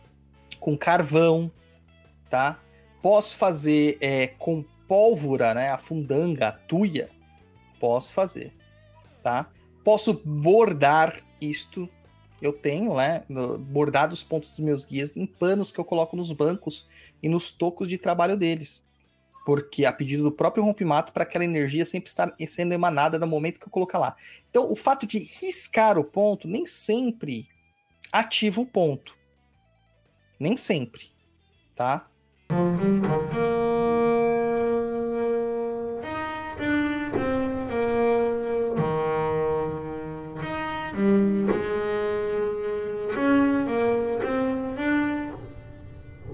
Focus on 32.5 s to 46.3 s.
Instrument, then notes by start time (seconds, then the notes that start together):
double bass
32.50 F3
32.78 G3
33.07 D#3
33.31 A#3
36.03 D#4
36.59 D4
37.16 C4
37.69 A#3
38.77 D#3
40.42 D#4
40.93 G3
41.50 G#3
43.15 C#4
43.66 A#3
44.23 C4
44.76 D4